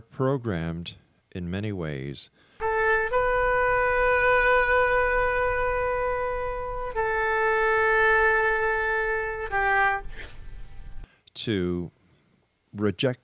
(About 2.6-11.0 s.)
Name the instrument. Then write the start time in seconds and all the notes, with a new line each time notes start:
oboe
2.60 A4
3.11 B4
6.94 A4
9.50 G4